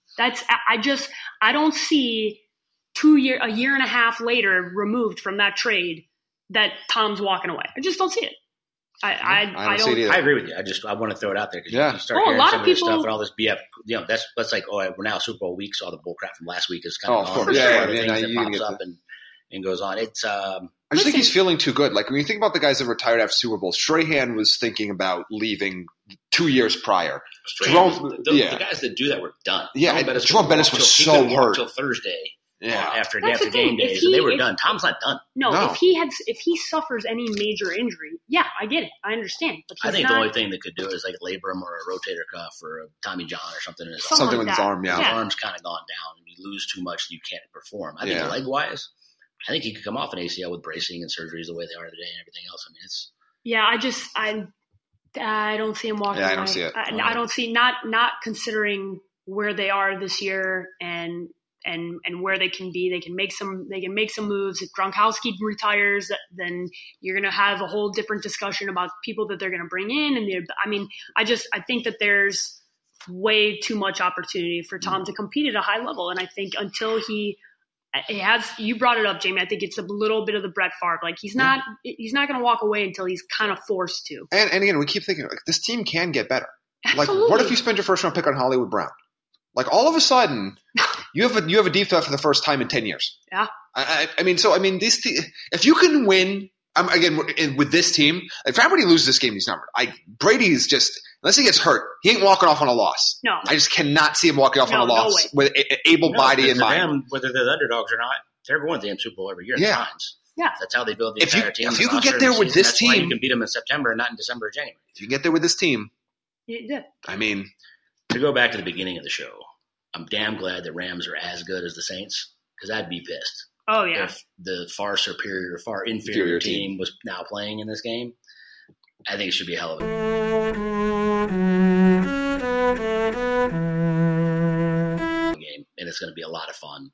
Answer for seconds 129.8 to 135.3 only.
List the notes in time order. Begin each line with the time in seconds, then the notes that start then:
129.80 A3
130.54 G#3
131.29 F#3
132.04 C#4
132.39 B3
132.77 A3
133.13 B3
133.50 E3
134.98 E4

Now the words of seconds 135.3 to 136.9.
a game, and it's going to be a lot of fun.